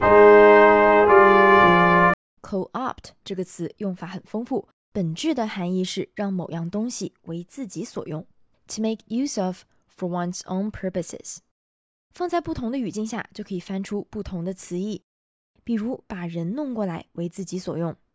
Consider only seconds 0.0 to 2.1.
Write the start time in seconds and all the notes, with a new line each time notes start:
0.00 G#3 D#4 G#4 C5
1.06 G3 F4 D5
1.62 F3